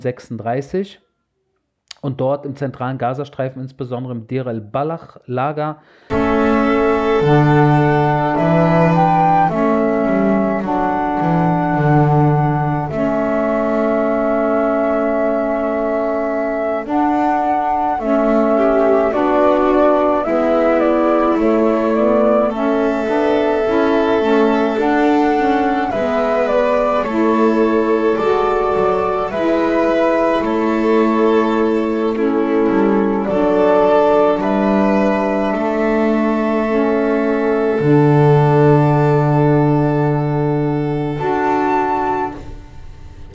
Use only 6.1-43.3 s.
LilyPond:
<<
  \new Staff \with { instrumentName = "flute" } { \time 4/4 \tempo 4 = 53 e''4 fis''4 e''8 g''8 e''4 | fis''2 e''2~ | e''4. fis''4 e''4 d''8~ | d''8 e''8 d''8 cis''8 d''8 e''4.~ |
e''8 fis''4 e''8 d''8 cis''4 d''8~ | d''8 e''4 cis''4. a'4 | d''4 e''2. | fis''2. a''4 | }
  \new Staff \with { instrumentName = "violin" } { \time 4/4 a'2 b'4 a'4~ | a'1~ | a'2. g'8 fis'8~ | fis'8 e'2 a'4.~ |
a'4. b'4 a'4.~ | a'8 b'4 a'4. e'4 | a'4 b'4 a'2~ | a'1 | }
  \new Staff \with { instrumentName = "saxophone" } { \time 4/4 cis'4 d'2 cis'4 | d'2 cis'2~ | cis'4. d'4 cis'4 d'8~ | d'8 b4 a8 b8 cis'8 d'8 e'8 |
cis'8 d'8 cis'8 b4 e'4 fis'8~ | fis'8 e'2~ e'8 cis'4 | d'2. cis'4 | d'2. fis'4 | }
  \new Staff \with { instrumentName = "double bass" } { \time 4/4 a4 d4 e4 a8 g8 | fis8 e8 d4 a2~ | a4. d'4 a4 b8~ | b8 gis4 a4. b8 cis'8 |
a8 d'4 gis4 a4 gis8 | fis8 gis4 a2 g8 | fis4 g4 a2 | d2. d'4 | }
>>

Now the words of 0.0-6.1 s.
36. Und dort im zentralen Gazastreifen, insbesondere im Deir el-Balach-Lager,